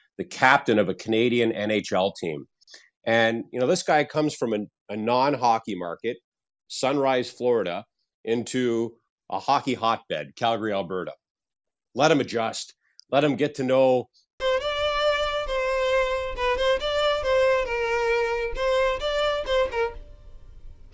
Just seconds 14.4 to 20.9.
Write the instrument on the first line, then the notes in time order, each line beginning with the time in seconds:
violin
14.40 C5
14.60 D5
15.46 C5
16.36 B4
16.57 C5
16.80 D5
17.23 C5
17.65 A#4
18.55 C5
19.00 D5
19.46 C5
19.71 A#4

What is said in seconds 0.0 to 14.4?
the captain of a Canadian NHL team. And, you know, this guy comes from a, a non hockey market, Sunrise, Florida, into a hockey hotbed, Calgary, Alberta. Let him adjust. Let him get to know